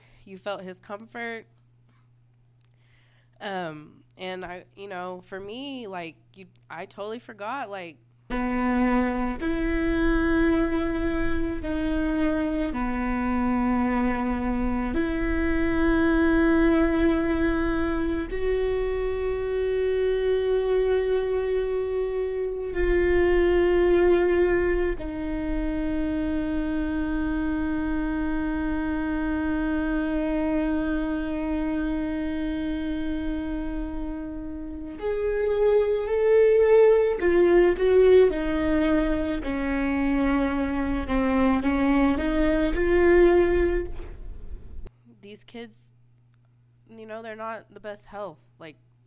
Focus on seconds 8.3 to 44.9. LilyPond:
\new Staff \with { instrumentName = "viola" } { \time 4/4 \tempo 4 = 54 b4 e'2 dis'4 | b2 e'2~ | e'4 fis'2.~ | fis'4 f'2 dis'4~ |
dis'1~ | dis'1 | gis'4 a'4 f'8 fis'8 dis'4 | cis'4. c'8 cis'8 dis'8 f'4 | }